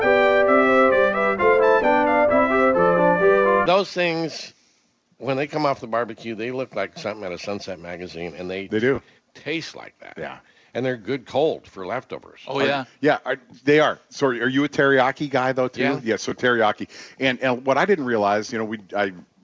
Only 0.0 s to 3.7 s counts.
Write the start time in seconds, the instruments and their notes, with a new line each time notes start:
0.00 tuba B3, trombone G4, horn D5, trumpet G5
0.47 tuba C4, trumpet E5
0.67 horn C5
0.91 tuba G3, trumpet D5
1.13 horn B4, trumpet E5
1.38 tuba A3, trombone F4, horn C5, trumpet F5
1.59 trombone E4, trumpet A5
1.81 tuba B3, trombone D4, horn D5, trumpet G5
2.06 trumpet F5
2.29 tuba C4, trombone E4, trumpet E5
2.50 trombone G4, horn C5
2.74 tuba F3, trombone A4, trumpet D5
2.97 trombone D4
3.18 tuba G3, trombone G4, horn B4
3.44 trombone F4